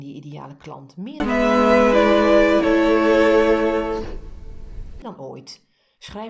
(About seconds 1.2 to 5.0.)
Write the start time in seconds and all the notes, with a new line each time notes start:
1.20 G#3 B3
1.26 B4 E5
1.93 E4 D5
2.62 A3 A4 C#5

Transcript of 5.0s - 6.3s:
dan ooit. Schrijf